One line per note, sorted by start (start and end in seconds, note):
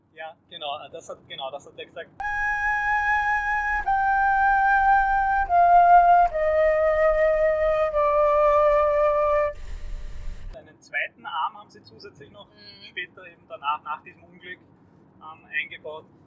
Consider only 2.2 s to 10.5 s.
2.20 3.82 G#5
3.84 5.47 G5
5.47 6.28 F5
6.31 7.92 D#5
7.92 9.54 D5